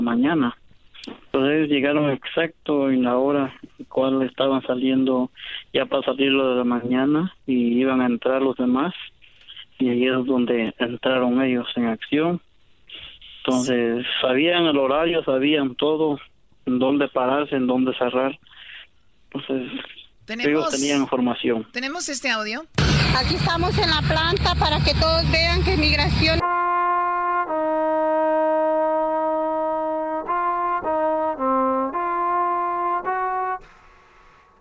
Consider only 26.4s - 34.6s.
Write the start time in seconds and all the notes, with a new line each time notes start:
26.40 F4
27.47 D#4
30.27 F4
30.84 D#4
31.37 C4
31.92 F4
33.05 F#4